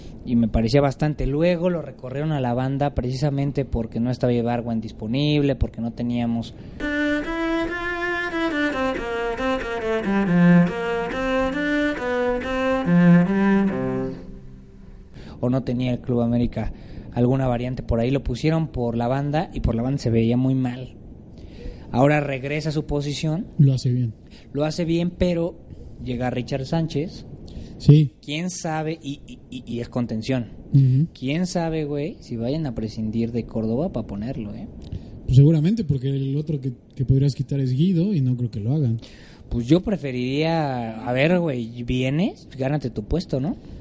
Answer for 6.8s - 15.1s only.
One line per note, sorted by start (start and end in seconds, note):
6.80 7.23 D4
7.25 7.68 E4
7.68 8.32 F4
8.32 8.51 E4
8.51 8.73 D4
8.73 8.94 C4
8.97 9.38 A#3
9.38 9.59 C4
9.62 9.82 A#3
9.82 10.03 A3
10.05 10.26 G3
10.26 10.67 F3
10.67 11.10 A#3
11.12 11.53 C4
11.53 11.96 D4
11.98 12.41 B3
12.43 12.85 C4
12.85 13.26 F3
13.26 13.69 G3
13.69 14.13 C3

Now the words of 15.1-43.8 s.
o no tenía el Club América alguna variante por ahí. Lo pusieron por la banda y por la banda se veía muy mal. Ahora regresa a su posición, Lo hace bien. lo hace bien, pero llega Richard Sánchez. Sí. ¿Quién sabe? Y, y- y- y es contención. ¿Quién sabe, güey, si vayan a prescindir de Córdoba para ponerlo, eh? Pues seguramente, porque el otro que, que podrías quitar es Guido y no creo que lo hagan. Pues yo preferiría, a ver, güey, vienes, gánate tu puesto, ¿no?